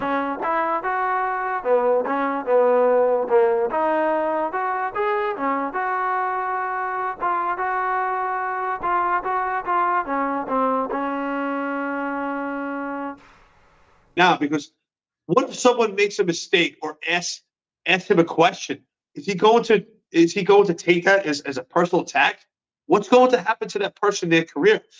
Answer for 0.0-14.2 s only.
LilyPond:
\new Staff \with { instrumentName = "trombone" } { \time 4/4 \tempo 4 = 146 cis'4 e'4 fis'2 | b4 cis'4 b2 | ais4 dis'2 fis'4 | gis'4 cis'4 fis'2~ |
fis'4. f'4 fis'4.~ | fis'4. f'4 fis'4 f'8~ | f'8 cis'4 c'4 cis'4.~ | cis'1 | }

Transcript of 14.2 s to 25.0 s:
now because what if someone makes a mistake or asks ask him a question? Is he going to is he going to take that as, as a personal attack? What's going to happen to that person their career?